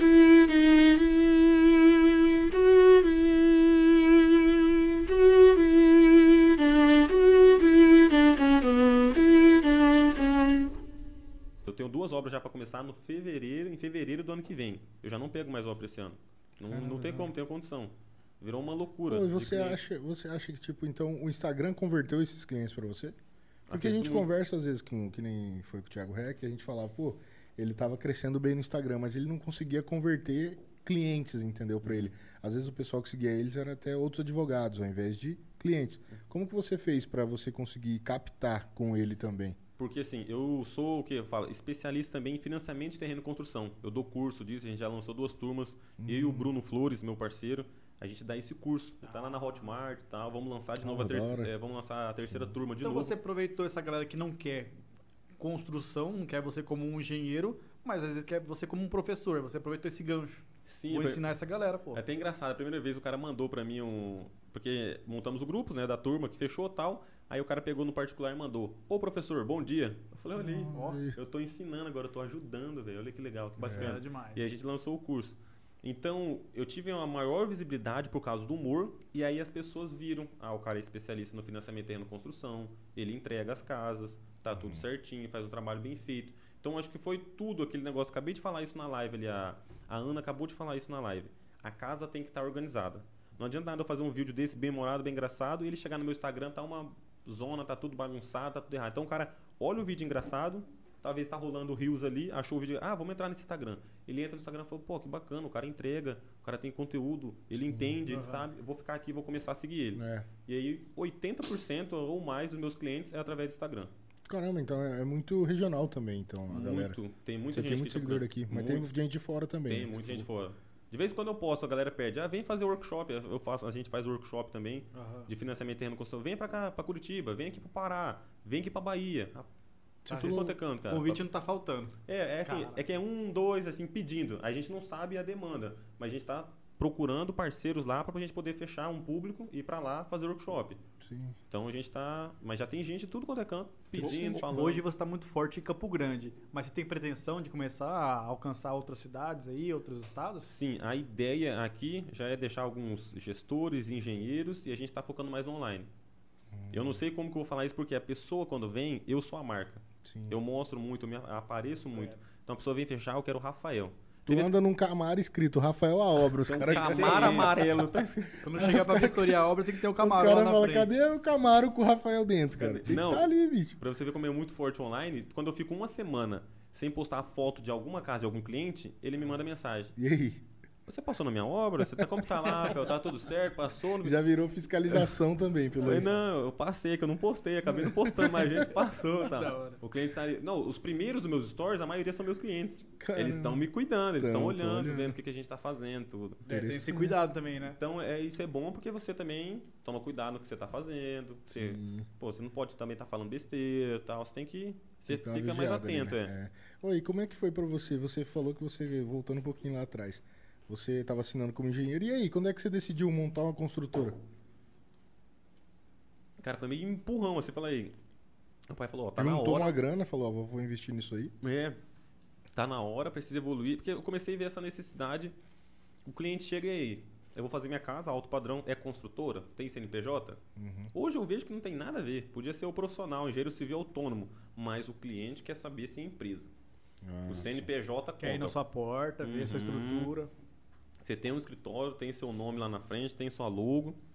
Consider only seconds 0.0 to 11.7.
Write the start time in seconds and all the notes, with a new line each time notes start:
0.00 E4
0.48 D#4
0.98 E4
2.52 F#4
3.03 E4
5.08 F#4
5.56 E4
6.58 D4
7.09 F#4
7.60 E4
8.10 D4
8.37 C#4
8.62 B3
9.15 E4
9.62 D4
10.17 C#4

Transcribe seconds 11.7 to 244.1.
Eu tenho duas obras já pra começar no fevereiro, em fevereiro do ano que vem. Eu já não pego mais obra esse ano. Não, não tem como, tenho condição. Virou uma loucura. Pô, você acha, você acha que, tipo, então o Instagram converteu esses clientes pra você? Porque a gente muito. conversa às vezes com, que nem foi com o Thiago Reck, a gente falava, pô, ele tava crescendo bem no Instagram, mas ele não conseguia converter clientes, entendeu, pra ele. Às vezes o pessoal que seguia eles era até outros advogados, ao invés de clientes. Como que você fez pra você conseguir captar com ele também? Porque assim, eu sou o que eu falo, especialista também em financiamento de terreno e construção. Eu dou curso disso, a gente já lançou duas turmas. Eu e o Bruno Flores, meu parceiro, a gente dá esse curso. Tá lá na Hotmart e tal. Vamos lançar de Ah, novo a terceira. é, vamos lançar a terceira turma de Então novo. você aproveitou essa galera que não quer construção, não quer você como um engenheiro, mas às vezes quer você como um professor. Você aproveitou esse gancho. Sim, Vou eu- ensinar essa galera, pô. É até engraçado, a primeira vez o cara mandou pra mim um. Porque montamos o grupo, né, da turma que fechou e tal. Aí o cara pegou no particular e mandou: Ô professor, bom dia. Eu falei: olha aí, Ó. eu tô ensinando agora, eu tô ajudando, velho. Olha que legal, que Era bacana. demais. E a gente lançou o curso. Então, eu tive uma maior visibilidade por causa do humor, e aí as pessoas viram: ah, o cara é especialista no financiamento e construção, ele entrega as casas, tá tudo certinho, faz um trabalho bem feito. Então, acho que foi tudo aquele negócio. Acabei de falar isso na live ali, a, a Ana acabou de falar isso na live. A casa tem que estar organizada. Não adianta nada eu fazer um vídeo desse bem morado, bem engraçado, e ele chegar no meu Instagram, tá uma zona, tá tudo bagunçado, tá tudo errado. Então, o cara olha o vídeo engraçado, talvez tá rolando rios ali, achou o vídeo, ah, vamos entrar nesse Instagram. Ele entra no Instagram e fala, pô, que bacana, o cara entrega, o cara tem conteúdo, ele entende, ele Aham. sabe, vou ficar aqui vou começar a seguir ele. É. E aí, 80% ou mais dos meus clientes é através do Instagram. Caramba, então é é muito regional também, então, a galera. Muito. Tem muita Você gente tem muito de seguidor Campo aqui, mas Muito. tem gente de fora também. Tem né, muita gente falou. fora. De vez em quando eu posto, a galera pede, ah, vem fazer workshop. Eu faço, a gente faz workshop também Aham. de financiamento terreno construção. Vem pra cá, pra Curitiba, vem aqui pro Pará, vem aqui pra Bahia. Ah, Tá, tudo quanto é canto, cara. convite não tá faltando. É, é assim, Cara. é que é um, dois, assim, pedindo. A gente não sabe a demanda, mas a gente tá procurando parceiros lá pra gente poder fechar um público e ir pra lá fazer workshop. Sim. Então a gente tá. Mas já tem gente de tudo quanto é canto pedindo, Hoje- falando. Hoje você está muito forte em Campo Grande, mas você tem pretensão de começar a alcançar outras cidades aí, outros estados? Sim, a ideia aqui já é deixar alguns gestores, engenheiros e a gente está focando mais no online. Eu não sei como que eu vou falar isso porque a pessoa quando vem, eu sou a marca. Sim. Eu mostro muito, eu me apareço muito. Então a pessoa vem fechar, eu quero o Rafael. Tu anda num Camaro escrito Rafael a obra, os tem um camaro amarelo. Tá escrito. Quando chegar pra vistoriar a obra, tem que ter o Os Camaro lá caras na falam, frente. cadê o Camaro com o Rafael dentro, cara? Cadê? Tem Não. que tá ali, bicho. Pra você ver como é muito forte online, quando eu fico uma semana sem postar foto de alguma casa de algum cliente, ele me manda mensagem. E aí? Você passou na minha obra? Você tá como tá lá, Rafael? Tá tudo certo? Passou? No... Já virou fiscalização também, pelo Insta. não, eu passei, que eu não postei, acabei não postando, mas a gente passou, tá? O cliente tá ali. Não, os primeiros dos meus stories, a maioria são meus clientes. Caramba. Eles estão me cuidando, eles Tão, estão tão olhando, olhando. vendo o que, que a gente tá fazendo, tudo. É, tem esse cuidado também, né? Então, é, isso é bom porque você também toma cuidado no que você tá fazendo. Você, Sim. pô, você não pode também estar falando besteira e tal. Você tem que. Você fica mais vigiada ali, atento, né? é. é. Oi, como é que foi pra você? Você falou que você, voltando um pouquinho lá atrás, você estava assinando como engenheiro. E aí, quando é que você decidiu montar uma construtora? Cara, foi meio empurrão. Você fala aí. Meu pai falou, ó, tá na Juntou hora. uma grana, falou, ó, vou investir nisso aí. É, tá na hora, precisa evoluir. Porque eu comecei a ver essa necessidade. O cliente chega aí, eu vou fazer minha casa, alto padrão, é construtora, tem CNPJ? Uhum. Hoje eu vejo que não tem nada a ver. Podia ser o profissional, engenheiro civil autônomo, mas o cliente quer saber se é empresa. Ah, o CNPJ Quer ir na conta. sua porta, ver a sua Uhum. estrutura. Você tem um escritório, tem seu nome lá na frente, tem sua logo,